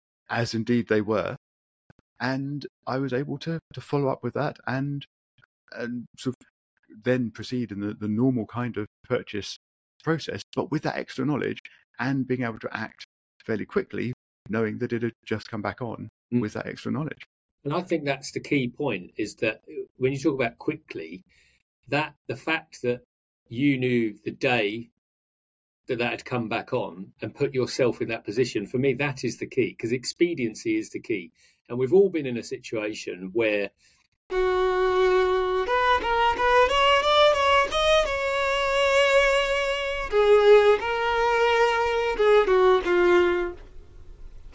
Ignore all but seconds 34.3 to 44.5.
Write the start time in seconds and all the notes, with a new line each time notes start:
34.30 F#4
35.67 B4
36.02 A#4
36.37 B4
36.68 C#5
37.02 D5
37.33 C#5
37.71 D#5
38.05 C#5
40.10 G#4
40.80 A#4
42.17 G#4
42.47 F#4
42.84 F4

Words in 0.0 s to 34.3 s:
as indeed they were. And I was able to, to follow up with that and and sort of then proceed in the, the normal kind of purchase process, but with that extra knowledge and being able to act fairly quickly, knowing that it had just come back on mm. with that extra knowledge. And I think that's the key point is that when you talk about quickly, that the fact that you knew the day that that had come back on and put yourself in that position for me that is the key because expediency is the key. And we've all been in a situation where